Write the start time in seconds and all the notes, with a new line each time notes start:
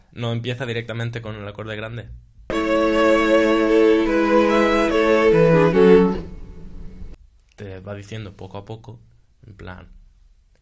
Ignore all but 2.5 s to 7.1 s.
2.50 A3 E4 C#5
3.67 A4
4.05 G#3 B4
4.49 E5
4.89 A3 A4 C#5
5.32 E3 B4
5.51 D4 G#4
5.71 F#3 C#4 F#4 A4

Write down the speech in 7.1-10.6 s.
Te va diciendo poco a poco, en plan.